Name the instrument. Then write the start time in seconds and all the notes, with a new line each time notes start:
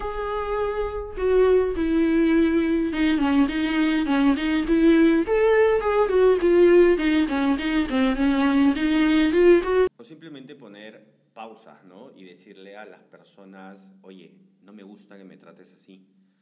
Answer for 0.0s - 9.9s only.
viola
0.00 G#4
1.17 F#4
1.76 E4
2.92 D#4
3.18 C#4
3.48 D#4
4.06 C#4
4.36 D#4
4.67 E4
5.27 A4
5.80 G#4
6.08 F#4
6.41 F4
6.97 D#4
7.28 C#4
7.58 D#4
7.89 C4
8.16 C#4
8.75 D#4
9.32 F4
9.63 F#4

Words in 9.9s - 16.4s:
O simplemente poner pausas, ¿no? Y decirle a las personas, oye, no me gusta que me trates así,